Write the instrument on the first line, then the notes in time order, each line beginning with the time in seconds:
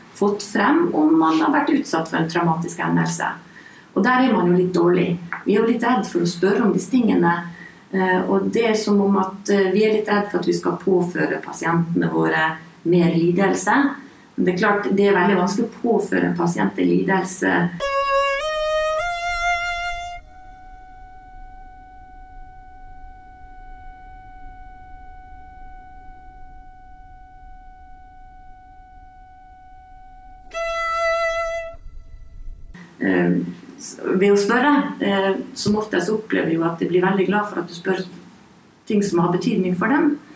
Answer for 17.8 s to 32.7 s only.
violin
17.80 C#5
18.40 D#5
18.99 F5
20.20 F#5
30.53 E5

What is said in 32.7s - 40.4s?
eh, ved å spørre. Eh, som oftest opplever jo at de blir veldig glad for at du spør ting som har betydning for dem.